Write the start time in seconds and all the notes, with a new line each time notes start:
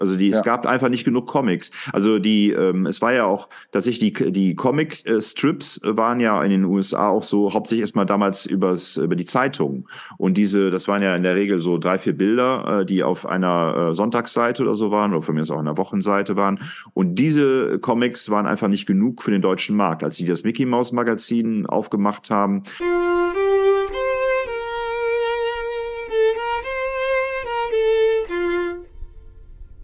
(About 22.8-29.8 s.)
22.80 F4
23.34 G4
23.93 C5
24.46 A#4
26.08 A4
26.35 A#4
26.63 C5
27.44 A#4
27.71 A4
28.29 F4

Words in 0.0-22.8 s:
Also die, ja. es gab einfach nicht genug Comics. Also die, ähm, es war ja auch tatsächlich die, die Comic-Strips waren ja in den USA auch so hauptsächlich erstmal damals übers, über die Zeitungen. Und diese, das waren ja in der Regel so drei, vier Bilder, äh, die auf einer äh, Sonntagsseite oder so waren, oder von mir aus auch einer Wochenseite waren. Und diese Comics waren einfach nicht genug für den deutschen Markt. Als sie das Mickey Mouse Magazin aufgemacht haben.